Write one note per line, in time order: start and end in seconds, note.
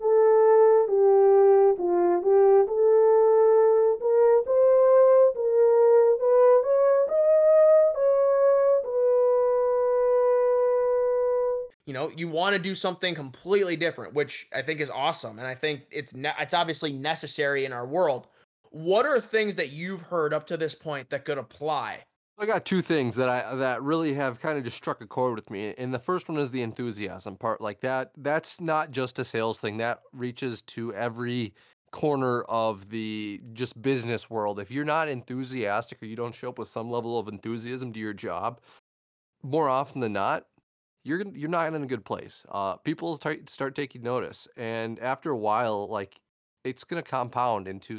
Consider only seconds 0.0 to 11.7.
0.00 0.88 A4
0.88 1.76 G4
1.78 2.22 F4
2.22 2.66 G4
2.67 3.99 A4
4.00 4.44 A#4
4.46 5.34 C5
5.35 6.19 A#4
6.19 6.63 B4
6.63 7.07 C#5
7.08 7.95 D#5
7.95 8.83 C#5
8.84 11.70 B4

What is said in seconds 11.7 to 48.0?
you know, you want to do something completely different, which I think is awesome. And I think it's ne- it's obviously necessary in our world. What are things that you've heard up to this point that could apply I got two things that I that really have kind of just struck a chord with me. And the first one is the enthusiasm part. Like that that's not just a sales thing. That reaches to every corner of the just business world. If you're not enthusiastic or you don't show up with some level of enthusiasm to your job, more often than not, you're you're not in a good place. Uh, people start start taking notice, and after a while, like it's going to compound into